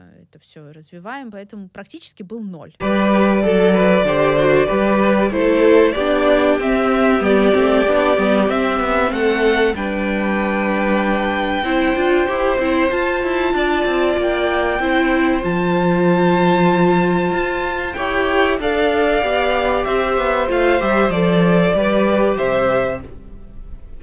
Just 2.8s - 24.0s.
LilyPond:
<<
  \new Staff \with { instrumentName = "violin" } { \time 4/4 \tempo 4 = 95 d''1 | c''4 d''4 e''4 d''4~ | d''4 e''4 fis''4 g''4~ | g''1 |
a''2 g''2 | a''1 | g''4 f''2 e''4 | f''8 e''8 d''2 e''4 | }
  \new Staff \with { instrumentName = "violin" } { \time 4/4 b'4 a'8 b'8 c''4 b'4 | a'4 g'2.~ | g'2 a'4 b'4~ | b'2 c''2~ |
c''4 d''2 c''4~ | c''1 | cis''4 d''2 c''4~ | c''2 b'4 c''4 | }
  \new Staff \with { instrumentName = "viola" } { \time 4/4 g'4 a'4 g'8 fis'8 g'4 | e'4 d'4 c'4 b8 c'8 | d'8 b8 c'2 d'4~ | d'2 e'8 f'8 g'8 e'8 |
f'2. e'4 | f'1 | g'4 a'4 g'2 | f'8 g'8 a'4 g'2 | }
  \new Staff \with { instrumentName = "cello" } { \time 4/4 g4 fis4 d4 g4 | a4 b4 c'4 g8 a8 | b8 g8 c'8 b8 a4 g4~ | g2 c'8 d'8 e'8 c'8 |
f'8 e'8 d'8 c'8 ais4 c'4 | f2. f'4 | e'4 d'4 b4 c'8 b8 | a8 g8 f4 g4 c4 | }
>>